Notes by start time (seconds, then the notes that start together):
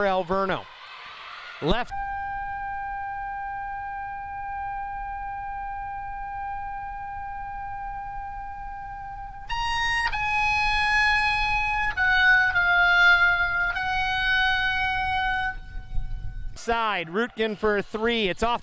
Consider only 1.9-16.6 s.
1.90 G5
9.49 A#5
10.12 G#5
11.96 F#5
12.54 F5
13.74 F#5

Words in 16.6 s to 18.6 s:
side, Rutkin for three. It's off